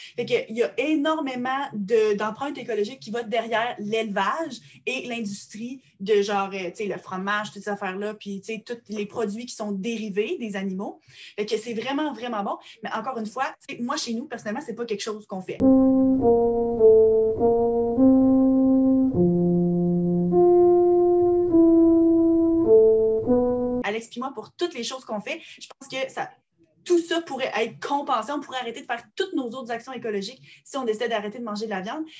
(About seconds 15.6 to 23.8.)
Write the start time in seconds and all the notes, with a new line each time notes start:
15.60 C4
16.21 A#3
16.77 A3
17.39 A#3
17.96 C4
19.14 F3
20.31 F4
21.50 E4
22.64 A3
23.27 B3